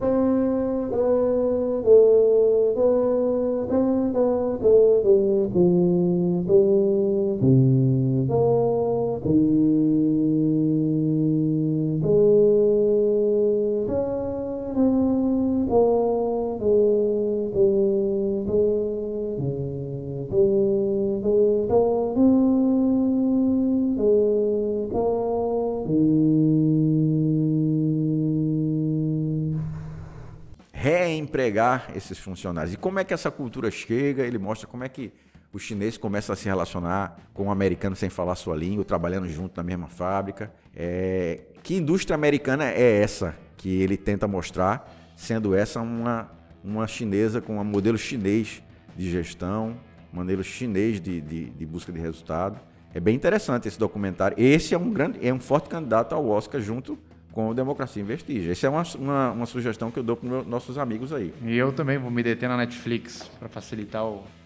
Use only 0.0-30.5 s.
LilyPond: \new Staff \with { instrumentName = "tuba" } { \time 4/4 \tempo 4 = 65 c'4 b4 a4 b4 | c'8 b8 a8 g8 f4 g4 | c4 ais4 dis2~ | dis4 gis2 cis'4 |
c'4 ais4 gis4 g4 | gis4 cis4 g4 gis8 ais8 | c'2 gis4 ais4 | dis1 | }